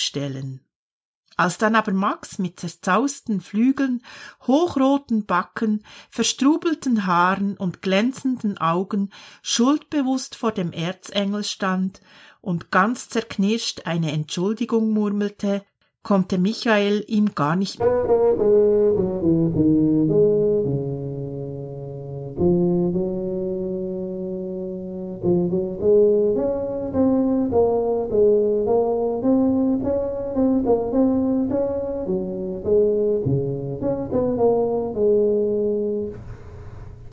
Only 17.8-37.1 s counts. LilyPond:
\new Staff \with { instrumentName = "tuba" } { \time 4/4 \tempo 4 = 105 b8 ais8 gis4 fis8 e8 dis4 | gis4 cis2. | f4 fis2.~ | fis4 f8 fis8 gis4 cis'4 |
c'4 ais4 gis4 ais4 | c'4 cis'4 c'8 ais8 c'4 | cis'4 fis4 gis4 cis4 | cis'8 b8 ais4 gis2 | }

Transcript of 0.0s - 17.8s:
stellen. Als dann aber Max mit zerzausten Flügeln, hochroten Backen, verstrubelten Haaren und glänzenden Augen schuldbewusst vor dem Erzengel stand und ganz zerknirscht eine Entschuldigung murmelte, konnte Michael ihm gar nicht